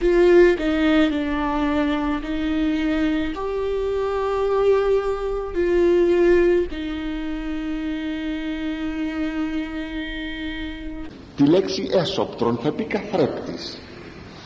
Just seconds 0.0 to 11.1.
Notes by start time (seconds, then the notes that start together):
0.01 F4
0.58 D#4
1.10 D4
2.22 D#4
3.34 G4
5.54 F4
6.71 D#4